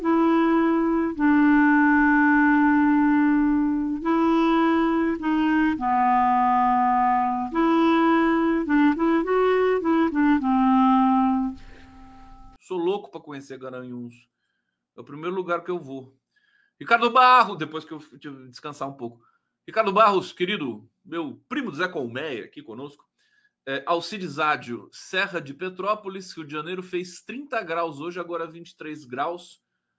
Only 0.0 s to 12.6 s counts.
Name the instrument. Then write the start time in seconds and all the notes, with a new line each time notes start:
clarinet
0.00 E4
1.15 D4
4.01 E4
5.19 D#4
5.77 B3
7.51 E4
8.65 D4
8.95 E4
9.23 F#4
9.80 E4
10.11 D4
10.39 C4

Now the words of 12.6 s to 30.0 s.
Sou louco para conhecer Garanhuns. É o primeiro lugar que eu vou. Ricardo Barros, depois que eu descansar um pouco. Ricardo Barros, querido, meu primo Zé Colmeia aqui conosco. É, Alcides Ádio, Serra de Petrópolis, Rio de Janeiro, fez 30 graus hoje, agora 23 graus.